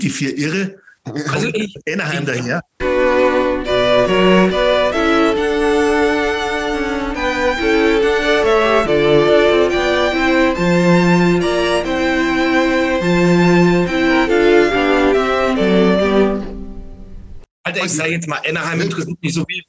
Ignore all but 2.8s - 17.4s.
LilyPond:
<<
  \new Staff \with { instrumentName = "violin" } { \time 4/4 \tempo 4 = 141 b'2 d''4 cis''4 | d''4 e''4 fis''2~ | fis''2~ fis''16 g''4.~ g''16~ | g''16 fis''4 e''4 d''4.~ d''16~ |
d''16 g''2 a''4.~ a''16~ | a''16 ais''4 g''2~ g''8. | a''2 g''4 f''4~ | f''4 e''4 d''2 | }
  \new Staff \with { instrumentName = "violin" } { \time 4/4 fis'2 b'4 ais'4 | b'4 a'2.~ | a'2~ a'16 b'4 a'8.~ | a'8. d''8 cis''4 a'4.~ a'16~ |
a'16 d''4 c''2~ c''8.~ | c''16 d''4 c''2~ c''8.~ | c''2~ c''8 ais'8 a'4 | g'2 a'4 g'4 | }
  \new Staff \with { instrumentName = "viola" } { \time 4/4 d'2 fis'2~ | fis'4 e'4 d'2~ | d'2.~ d'16 e'8.~ | e'16 d'8 a'4 g'8 f'4.~ f'16~ |
f'4~ f'16 e'4 f'4.~ f'16~ | f'4~ f'16 e'2~ e'8. | f'2 e'4 f'4 | d'4 c'2 b4 | }
  \new Staff \with { instrumentName = "cello" } { \time 4/4 b2 b,4 fis4 | b4 cis'4 d'2~ | d'4~ d'16 cis'4 b4 cis'8.~ | cis'16 d'4 a4 d4 d'8 c'16~ |
c'16 b4 c'4 f4.~ f16~ | f16 ais4 c'2~ c'8. | f2 c'4 d'4 | b4 c'4 fis4 g4 | }
>>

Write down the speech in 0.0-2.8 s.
die vier irre? Also ich, Anaheim daher?